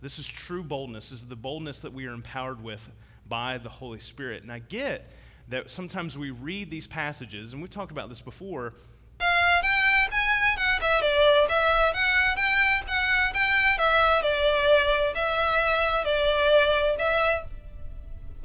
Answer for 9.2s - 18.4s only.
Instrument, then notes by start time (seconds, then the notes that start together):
violin
9.20 F5
9.62 G5
10.11 G#5
10.56 F#5
10.81 E5
11.02 D5
11.48 E5
11.93 F#5
12.36 G5
12.87 F#5
13.33 G5
13.78 E5
14.22 D5
15.14 E5
16.04 D5
16.98 E5